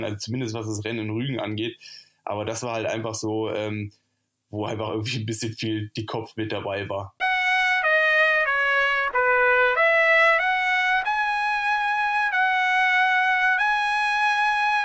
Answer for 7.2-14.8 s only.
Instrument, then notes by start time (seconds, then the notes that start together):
trumpet
7.20 F#5
7.83 D#5
8.45 C#5
9.13 B4
9.76 E5
10.39 F#5
11.04 G#5
12.32 F#5
13.58 G#5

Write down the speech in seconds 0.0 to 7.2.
Also zumindest was das Rennen in Rügen angeht. Aber das war halt einfach so, ähm, wo einfach irgendwie ein bisschen viel die Kopf mit dabei war.